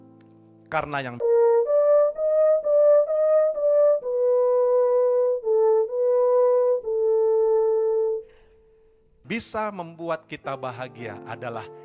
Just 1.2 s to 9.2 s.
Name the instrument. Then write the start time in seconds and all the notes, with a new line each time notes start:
horn
1.20 A#4
1.65 D5
2.15 D#5
2.63 D5
3.06 D#5
3.54 D5
4.02 B4
5.43 A4
5.88 B4
6.84 A4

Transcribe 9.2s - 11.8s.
bisa membuat kita bahagia adalah